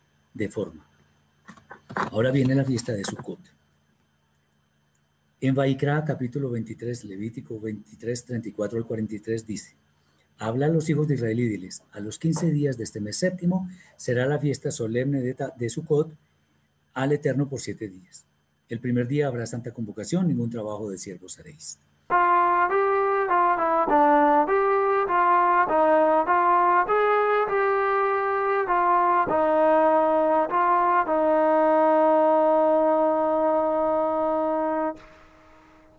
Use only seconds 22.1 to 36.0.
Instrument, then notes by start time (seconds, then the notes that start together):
trombone
22.10 F4
22.69 G4
23.29 F4
23.57 E4
23.89 D4
24.47 G4
25.07 F4
25.68 D#4
26.26 F4
26.87 G#4
27.48 G4
28.67 F4
29.29 D#4
30.49 F4
31.06 D#4